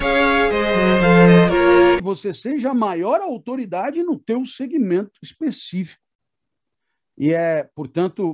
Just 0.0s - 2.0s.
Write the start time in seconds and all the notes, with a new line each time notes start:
0.00 C#4 G#4 C#5 F5
0.50 G#3 C5 D#5
0.74 F#3
0.99 F3 A4 F5
1.26 D#5
1.48 A#3 F4 A#4 C#5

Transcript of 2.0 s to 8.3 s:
você seja a maior autoridade no teu segmento específico. E é, portanto,